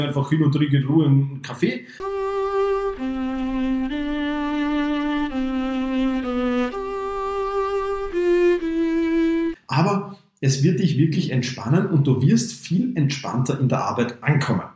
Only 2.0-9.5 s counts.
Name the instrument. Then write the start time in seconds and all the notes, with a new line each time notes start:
viola
2.00 G4
2.97 C4
3.90 D4
5.30 C4
6.22 B3
6.71 G4
8.12 F4
8.59 E4